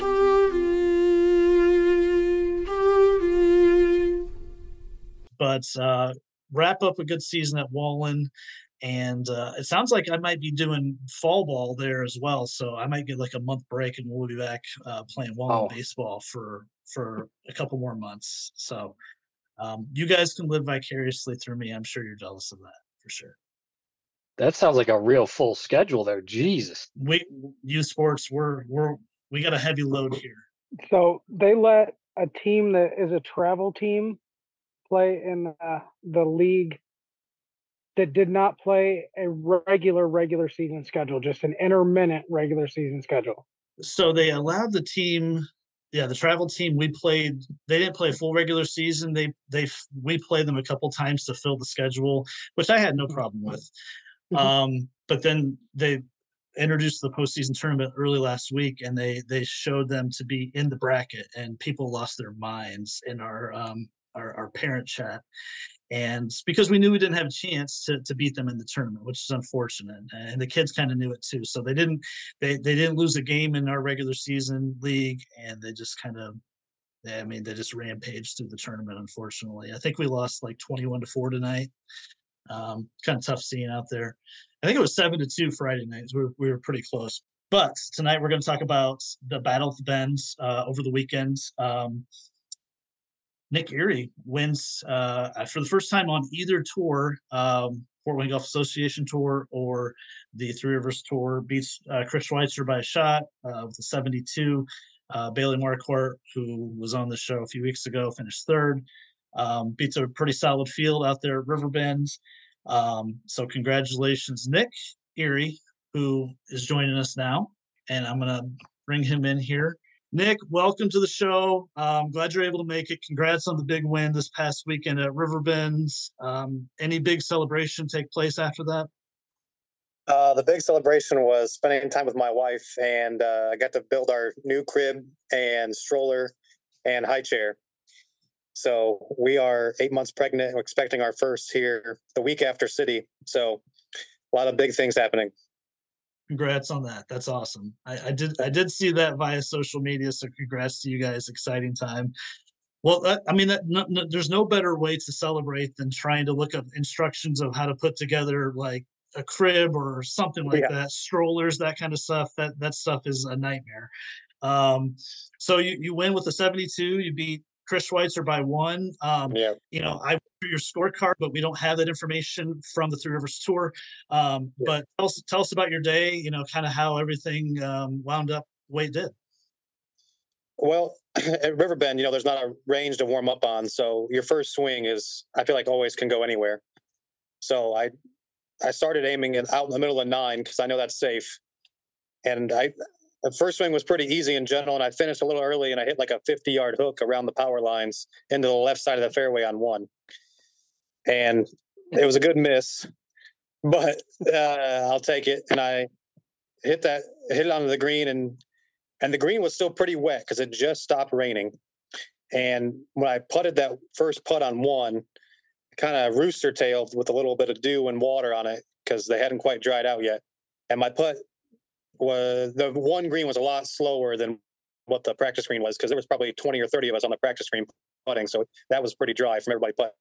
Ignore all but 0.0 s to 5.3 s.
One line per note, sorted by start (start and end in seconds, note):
0.00 0.51 G4
0.51 2.65 F4
2.66 3.19 G4
3.19 4.27 F4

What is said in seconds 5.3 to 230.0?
But uh, wrap up a good season at Wallen and uh, it sounds like I might be doing fall ball there as well. So I might get like a month break, and we'll be back uh, playing Wallen oh. baseball for for a couple more months. So um, you guys can live vicariously through me. I'm sure you're jealous of that for sure. That sounds like a real full schedule there. Jesus, we youth sports we're we're we got a heavy load here. So they let a team that is a travel team play in uh, the league that did not play a regular regular season schedule, just an intermittent regular season schedule. So they allowed the team, yeah, the travel team. We played. They didn't play a full regular season. They they we played them a couple times to fill the schedule, which I had no problem with. Mm-hmm. Um, but then they introduced the postseason tournament early last week, and they they showed them to be in the bracket, and people lost their minds in our um, our, our parent chat and because we knew we didn't have a chance to, to beat them in the tournament which is unfortunate. And the kids kind of knew it too. So they didn't they, they didn't lose a game in our regular season league and they just kind of i mean they just rampaged through the tournament unfortunately. I think we lost like 21 to 4 tonight. Um, kind of tough seeing out there. I think it was 7 to 2 friday nights we were, we were pretty close. But tonight we're going to talk about the battle of the bends uh, over the weekend. Um, Nick Ihrie wins uh, for the first time on either tour, um, Fort Wayne Golf Association Tour or the Three Rivers Tour, beats uh, Chris Schweitzer by a shot uh, with a 72. Uh, Bailey Marquardt, who was on the show a few weeks ago, finished third. Um, beats a pretty solid field out there at Riverbend. Um, so congratulations, Nick Ihrie. who is joining us now, and I'm going to bring him in here. Nick, welcome to the show. I'm um, glad you're able to make it. Congrats on the big win this past weekend at Riverbends. Um, any big celebration take place after that? Uh, the big celebration was spending time with my wife, and uh, I got to build our new crib and stroller and high chair. So we are eight months pregnant, We're expecting our first here the week after City. So a lot of big things happening. Congrats on that. That's awesome. I, I did I did see that via social media. So congrats to you guys. Exciting time. Well, that, I mean, that, no, no, there's no better way to celebrate than trying to look up instructions of how to put together like a crib or something like yeah. that, strollers, that kind of stuff. That that stuff is a nightmare. Um, so you you win with a 72. You beat Chris Schweitzer by one. Um, yeah. You know, I your scorecard, but we don't have that information from the Three Rivers Tour. Um, yeah. But tell us, tell us about your day. You know, kind of how everything um, wound up the way it did. Well, at Riverbend, you know, there's not a range to warm up on, so your first swing is, I feel like, always can go anywhere. So I I started aiming it out in the middle of nine because I know that's safe. And I, the first swing was pretty easy and gentle, and I finished a little early, and I hit like a 50 yard hook around the power lines into the left side of the fairway on one. And it was a good miss, but uh, I'll take it. And I hit that, hit it onto the green, and and the green was still pretty wet because it just stopped raining. And when I putted that first putt on one, kind of rooster tailed with a little bit of dew and water on it because they hadn't quite dried out yet. And my putt was the one green was a lot slower than what the practice green was because there was probably 20 or 30 of us on the practice green putting. So that was pretty dry from everybody